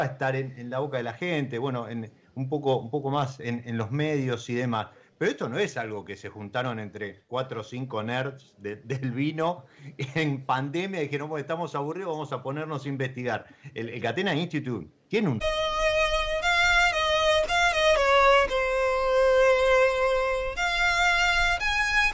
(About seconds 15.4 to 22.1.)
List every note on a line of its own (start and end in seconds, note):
15.40 16.41 D#5
16.41 16.92 F5
16.92 17.44 D#5
17.48 17.73 F5
17.73 17.96 D#5
17.96 18.47 C#5
18.49 20.56 C5
20.56 21.59 F5
21.60 22.11 G#5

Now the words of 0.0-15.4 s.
estar en, la boca de la gente, bueno, en, un, poco, un poco más en los medios y demás. Pero esto no es algo que se juntaron entre cuatro o cinco nerds del vino en pandemia y dijeron, estamos aburridos, vamos a ponernos a investigar. El, Catena Institute tiene un